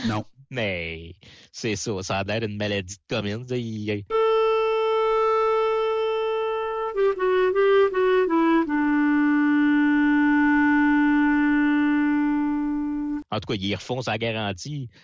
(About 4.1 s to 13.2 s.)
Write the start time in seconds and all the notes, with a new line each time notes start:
4.10 A4
6.94 G4
7.16 F#4
7.52 G4
7.90 F#4
8.26 E4
8.65 D4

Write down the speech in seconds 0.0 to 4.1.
Non. Mais c'est ça, ça a l'air d'une maladie de Cummins.